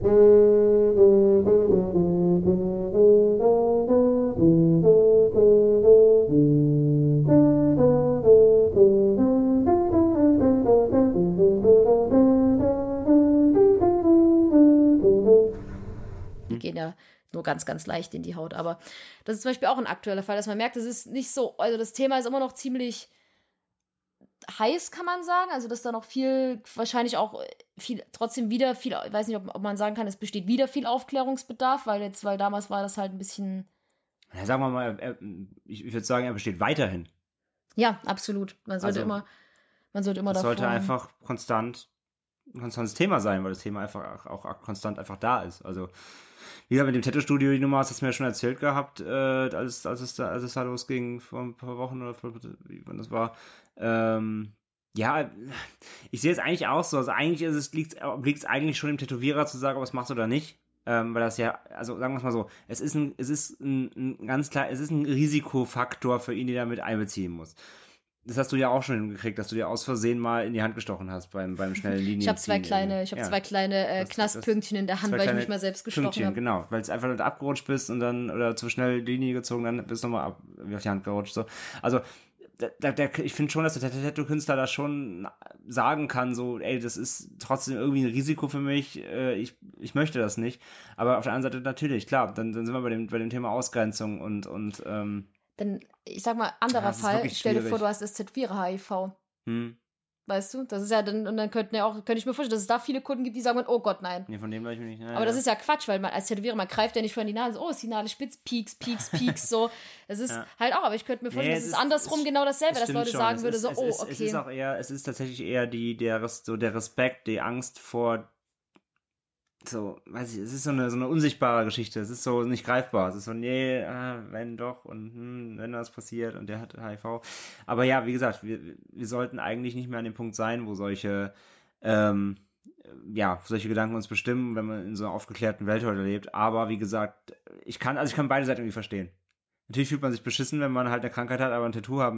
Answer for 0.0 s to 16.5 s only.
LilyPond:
\new Staff \with { instrumentName = "tuba" } { \time 4/4 \tempo 4 = 124 gis2 g4 gis8 fis8 | f4 fis4 gis4 ais4 | b4 e4 a4 gis4 | a4 d2 d'4 |
b4 a4 g4 c'4 | f'8 e'8 d'8 c'8 ais8 c'8 f8 g8 | a8 ais8 c'4 cis'4 d'4 | g'8 f'8 e'4 d'4 g8 a8 | }